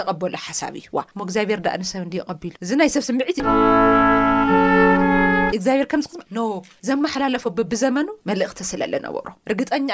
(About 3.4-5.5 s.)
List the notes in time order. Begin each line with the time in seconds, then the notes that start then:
3.40 A2 C#4 E4 A4
4.46 F#3 A4
5.00 G#4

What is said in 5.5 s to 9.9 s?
እግዚኣብሔር ከምዝክም ኖ ዘመሓላለፉብ ብዘመኑ መልእኽቲ ስለ ኣለነበሮ እርግጠኛ